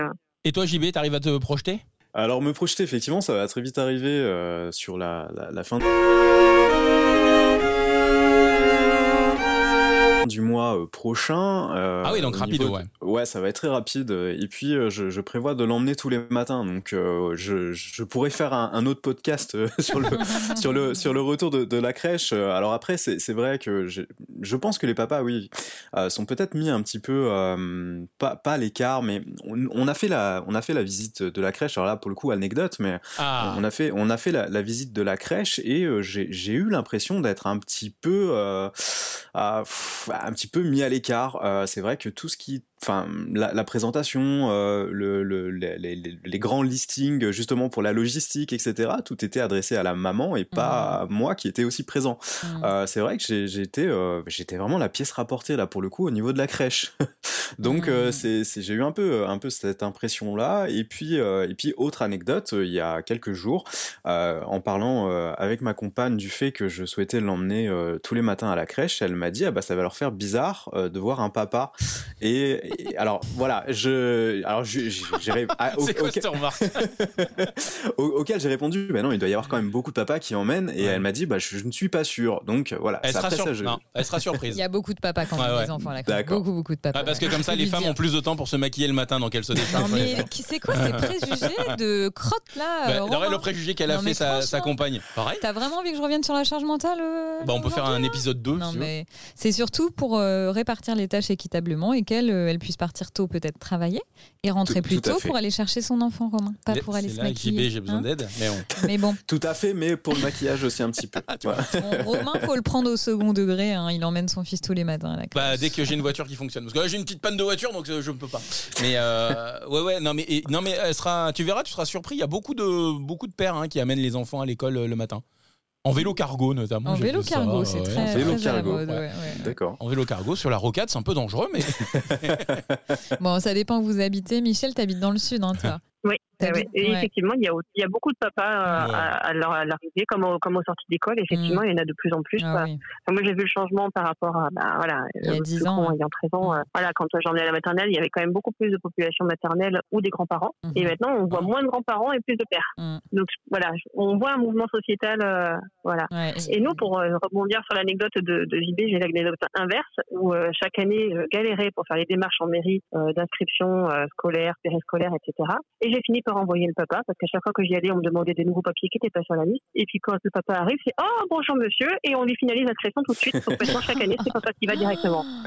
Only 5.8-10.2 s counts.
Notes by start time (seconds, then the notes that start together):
5.80 A#3 F4 A#4 C#5
6.67 C4 D#4 D#5
7.13 G#4
7.60 C#4 F5
8.50 C4
9.36 A#3 A#4 G5